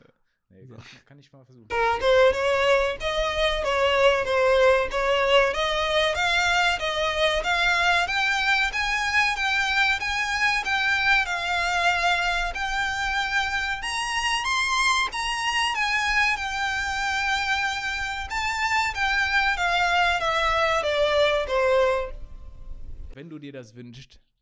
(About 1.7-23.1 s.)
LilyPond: \new Staff \with { instrumentName = "violin" } { \time 4/4 \tempo 4 = 94 ais'8 c''8 cis''4 dis''4 cis''4 | c''4 cis''4 dis''4 f''4 | dis''4 f''4 g''4 gis''4 | g''4 gis''4 g''4 f''4~ |
f''4 g''2 ais''4 | c'''4 ais''4 gis''4 g''4~ | g''2 a''4 g''4 | f''4 e''4 d''4 c''4 | }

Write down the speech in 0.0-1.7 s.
Nee, kann, kann ich mal versuchen.